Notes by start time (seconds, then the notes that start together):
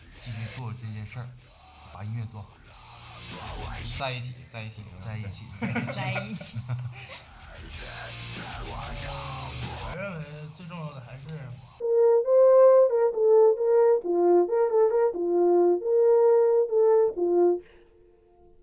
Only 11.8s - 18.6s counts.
11.80 A#4
12.24 C5
12.90 A#4
13.13 A4
13.56 A#4
14.04 F4
14.48 A#4
14.70 A4
14.90 A#4
15.14 F4
15.81 A#4
16.68 A4
17.16 F4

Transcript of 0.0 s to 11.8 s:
继续做这件事儿，把音乐做好。在一起，在一起，在一起，在一起。我认为最重要的还是